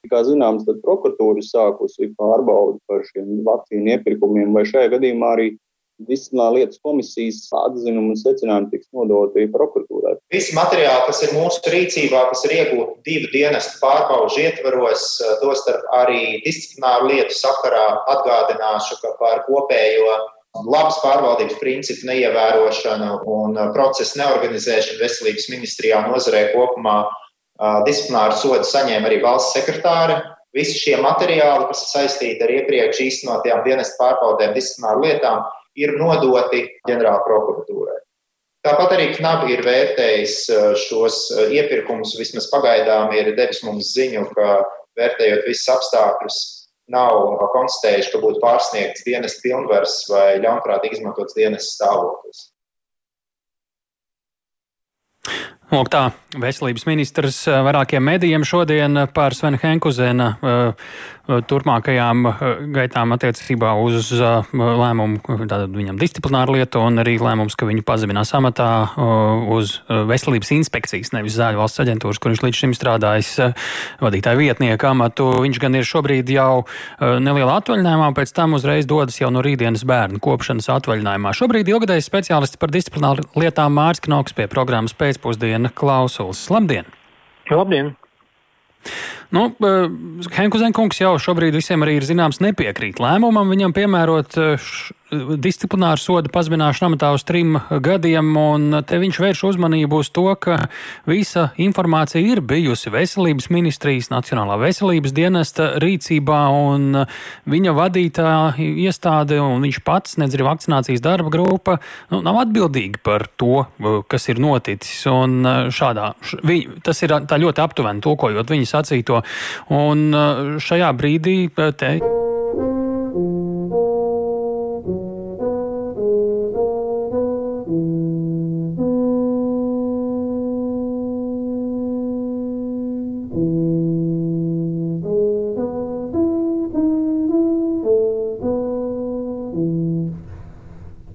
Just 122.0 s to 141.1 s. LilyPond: \new Staff \with { instrumentName = "tuba" } { \time 4/4 \tempo 4 = 106 ais4 c'4 f4 ais4~ | ais4 fis4 b4 gis4 | ais4 b4 e2 | b1~ |
b1 | e2. gis4 | b4 e'4 dis'4 e'4 | a4 b2 e4 | }